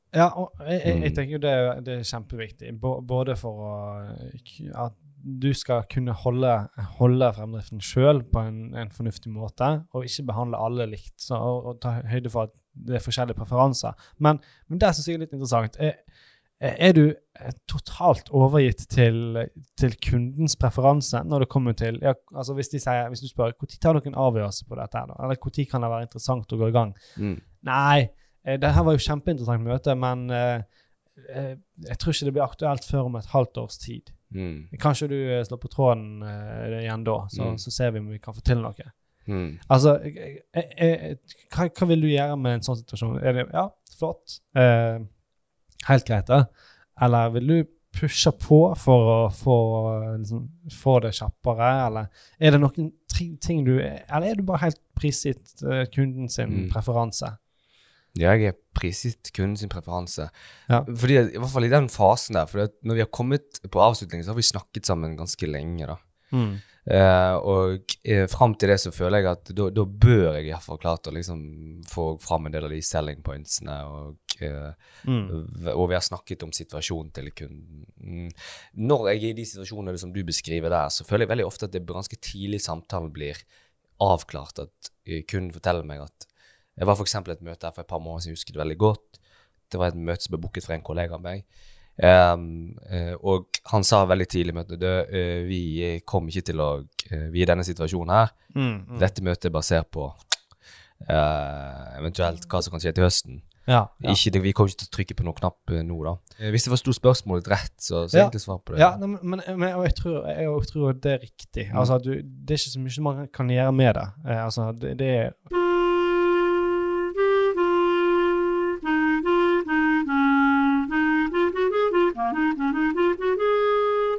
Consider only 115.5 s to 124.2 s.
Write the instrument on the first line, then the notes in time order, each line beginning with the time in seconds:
clarinet
115.51 F4
117.15 G4
117.54 F4
118.82 D#4
119.22 F4
119.64 D#4
120.04 C#4
120.87 D#4
121.30 F4
121.52 F#4
121.70 G#4
121.91 F4
122.15 A#3
122.32 D#4
122.56 C#4
122.72 D#4
122.94 F4
123.18 F#4
123.36 G#4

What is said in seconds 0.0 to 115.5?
Ja, og jeg, jeg, jeg Mm. tenker jo det, det er kjempeviktig. Både for å, at du skal kunne holde, holde fremdriften sjøl på en, en fornuftig måte, og ikke behandle alle likt. Så, og, og ta høyde for at det er forskjellige preferanser. Men, men det syns jeg er litt interessant. Er, er du eh, totalt overgitt til, til kundens preferanse når det kommer til ja, altså hvis, de sier, hvis du spør når tar dere en avgjørelse på dette, eller når kan det være interessant å gå i gang? Mm. Nei, det her var jo kjempeinteressant møte, men eh, eh, jeg tror ikke det blir aktuelt før om et halvt års tid. Mm. Kanskje du eh, slår på tråden eh, igjen da, så, Mm. så ser vi om vi kan få til noe. Mm. Altså, jeg, jeg, eh, hva, hva vil du gjøre med en sånn situasjon? Er det ja, flott, eh, helt greit, da? Eller vil du pushe på for å få, liksom, få det kjappere, eller er det noen ting du Eller er du bare helt prisgitt eh, kunden sin Mm. preferanse? Jeg er prisgitt kunden sin preferanse. Ja. Fordi, I hvert fall i den fasen der. For når vi har kommet på avslutning, så har vi snakket sammen ganske lenge. da. Mm. Eh, og eh, fram til det så føler jeg at da, da bør jeg iallfall klart å liksom få fram en del av de selling pointsene. Og, eh, Mm. og vi har snakket om situasjonen til kunden. Når jeg er i de situasjonene som du beskriver der, så føler jeg veldig ofte at det ganske tidlig i samtalen blir avklart at eh, kunden forteller meg at Jeg var f.eks. et møte her for et par måneder siden, jeg husker det veldig godt. Det var et møte som ble booket for en kollega av meg. Um, eh, og han sa veldig tidlig i møtet at vi kommer ikke til å eh, Vi er i denne situasjonen her. Mm. Mm. Dette møtet er basert på uh, eventuelt hva som kan skje til høsten. Ja, ja. Ikke, vi kommer ikke til å trykke på noen knapp eh, nå, da. Eh, Hvis jeg forsto spørsmålet rett, så, så Ja. egentlig svar på det. Ja, nei, men, men, men jeg, tror, jeg tror det er riktig. Mm. Altså, du, det er ikke så mye man kan gjøre med det. Eh, altså, det, det, er,